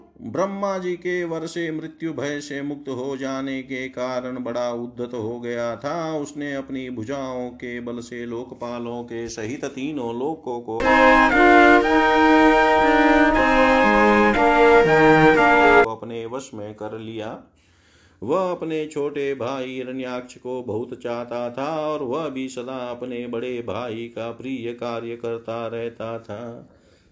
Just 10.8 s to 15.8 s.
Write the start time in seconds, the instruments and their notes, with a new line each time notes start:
10.80 cello C4, saxophone D#4, viola C5, trumpet G#5
11.29 cello D4, saxophone F4, viola A#4, trumpet F5
11.81 cello D#4, saxophone D#4, trumpet G5
12.82 cello D4
13.33 cello C4, viola C5, trumpet G#5
13.83 cello G#3
14.33 cello A#3, saxophone D4, viola A#4, trumpet F5
14.85 cello D#3, saxophone D#4, trumpet G5
15.34 cello A#3, saxophone D4, trumpet F5
15.60 viola G#4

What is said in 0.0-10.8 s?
ब्रह्मा जी के वर से मृत्यु भय से मुक्त हो जाने के कारण बड़ा उद्धत हो गया था। उसने अपनी भुजाओं के बल से लोकपालों के सहित तीनों लोकों को